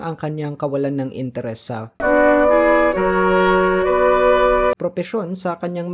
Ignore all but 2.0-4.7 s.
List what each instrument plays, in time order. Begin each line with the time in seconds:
2.00 bassoon B3, clarinet D4, oboe F#4, flute D5
2.47 clarinet E4, oboe G#4
2.92 bassoon F#3, clarinet F#4, oboe A#4, flute C#5
3.83 bassoon B3, oboe B4, flute D5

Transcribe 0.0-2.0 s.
ang kanyang kawalan ng interes sa